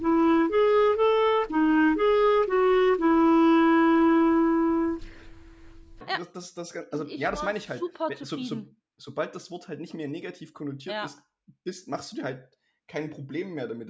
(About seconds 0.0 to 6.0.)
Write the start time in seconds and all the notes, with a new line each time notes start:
0.00 E4
0.49 G#4
0.95 A4
1.50 D#4
1.95 G#4
2.46 F#4
2.98 E4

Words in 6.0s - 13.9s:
Das, das, das, also, Ich ja, das meine ich halt. super so, so, sobald das Wort halt nicht mehr negativ konnotiert ist, bist, machst du dir halt kein Problem mehr damit.